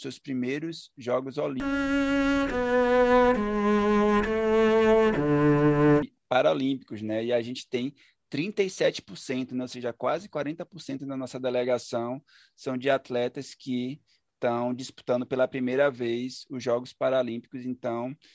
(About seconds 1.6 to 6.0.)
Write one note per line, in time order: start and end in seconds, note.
1.60 2.48 C#4
2.50 3.35 B3
3.35 4.23 G#3
4.24 5.13 A3
5.16 6.02 D3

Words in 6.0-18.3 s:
Paralímpicos, né, e a gente tem 37%, né, ou seja, quase 40% da nossa delegação são de atletas que estão disputando pela primeira vez os Jogos Paralímpicos, então,